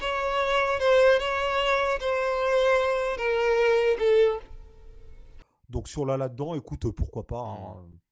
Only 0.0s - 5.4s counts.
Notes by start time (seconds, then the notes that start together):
0.00 C#5
0.79 C5
1.19 C#5
2.00 C5
3.17 A#4
3.98 A4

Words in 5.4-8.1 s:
Donc, sur là, là-dedans, écoute, pourquoi pas. Hmm. hein.